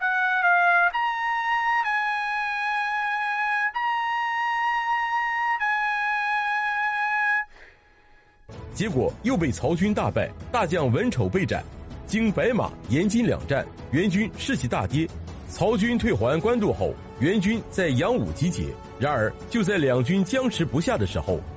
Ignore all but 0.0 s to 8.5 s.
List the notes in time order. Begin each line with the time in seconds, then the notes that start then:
0.00 F#5
0.43 F5
0.93 A#5
1.84 G#5
3.74 A#5
5.59 G#5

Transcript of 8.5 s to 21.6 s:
结果又被曹军大败，大将文丑被斩。经白马、延津两战，袁军士气大跌。曹军退还官渡后，袁军在阳武集结。然而，就在两军僵持不下的时候，